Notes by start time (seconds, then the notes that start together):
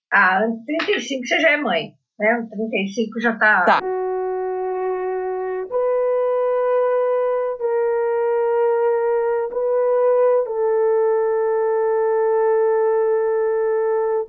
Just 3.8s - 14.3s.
3.80 F#4
5.70 B4
7.60 A#4
9.51 B4
10.46 A4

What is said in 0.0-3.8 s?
Ah, 35 você já é mãe, né? 35 já tá, Tá.